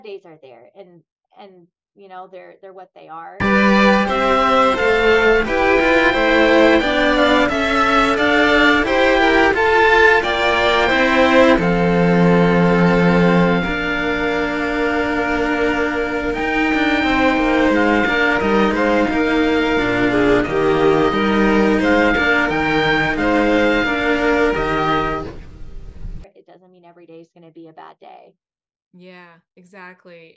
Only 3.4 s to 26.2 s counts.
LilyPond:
<<
  \new Staff \with { instrumentName = "oboe" } { \time 4/4 \tempo 4 = 88 d''4 e''4 f''4 g''4~ | g''4. f''8 e''4 f''4 | g''4 a''4 g''2 | f''1~ |
f''2. g''4~ | g''4 f''4 dis''8 f''4.~ | f''4 dis''2 f''4 | g''4 f''2 dis''4 | }
  \new Staff \with { instrumentName = "violin" } { \time 4/4 b'4 c''2 b'4 | c''4 d''4 e''4 d''4 | c''8 ais'8 a'4 d''4 c''4 | a'2. ais'4~ |
ais'1 | c''4. ais'4 c''8 ais'4~ | ais'8 gis'8 g'4 ais'4 c''8 ais'8~ | ais'4 c''4 ais'2 | }
  \new Staff \with { instrumentName = "cello" } { \time 4/4 g'2 a'4 g'8 f'8 | e'4 d'4 a'2 | g'4 f'2 e'4 | c'2. d'4~ |
d'2. dis'4~ | dis'4. d'8 dis'2 | d'4 ais4 dis'4. d'8 | dis'2 d'4 g'4 | }
  \new Staff \with { instrumentName = "cello" } { \time 4/4 g4 c'4 a4 e'4 | a4 b4 cis'4 d'4 | e'4 f'4 ais4 c'4 | f2. ais4~ |
ais2. dis'8 d'8 | c'8 ais8 gis8 ais8 g8 gis8 ais4 | ais,4 dis4 g4 gis8 ais8 | dis4 gis4 ais4 dis4 | }
>>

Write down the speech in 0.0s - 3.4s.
bad days are there and and you know they're they're what they are.